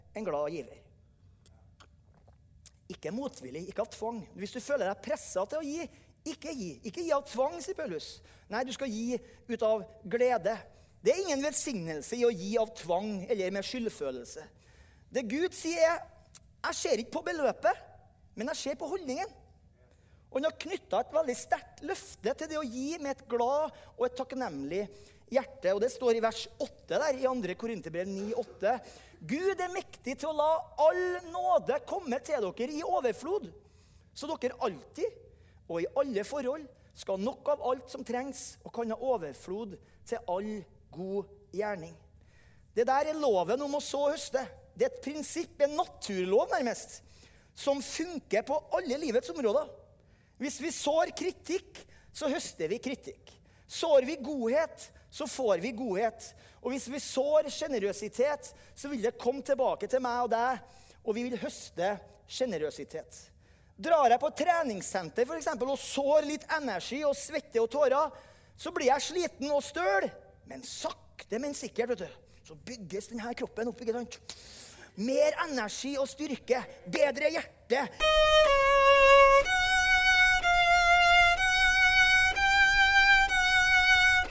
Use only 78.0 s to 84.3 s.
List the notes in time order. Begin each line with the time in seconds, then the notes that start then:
78.00 D#5
78.46 C#5
79.45 F#5
80.42 F5
81.37 F#5
82.35 G5
83.28 F#5